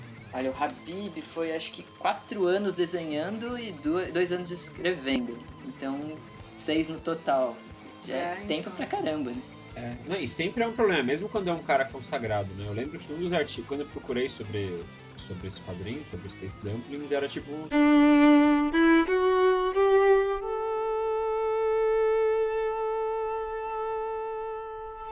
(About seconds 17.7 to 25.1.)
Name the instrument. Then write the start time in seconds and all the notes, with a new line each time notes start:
violin
17.71 D4
18.72 E4
19.07 F#4
19.74 G4
20.40 A4